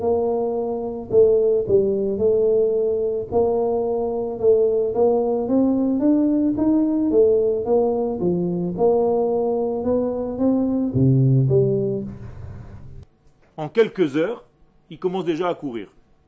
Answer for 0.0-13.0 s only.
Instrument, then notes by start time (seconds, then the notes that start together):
tuba
0.00 A#3
1.11 A3
1.67 G3
2.18 A3
3.31 A#3
4.39 A3
4.94 A#3
5.48 C4
5.99 D4
6.57 D#4
7.10 A3
7.65 A#3
8.20 F3
8.77 A#3
9.84 B3
10.38 C4
10.94 C3
11.48 G3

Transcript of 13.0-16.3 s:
En quelques heures, il commence déjà à courir.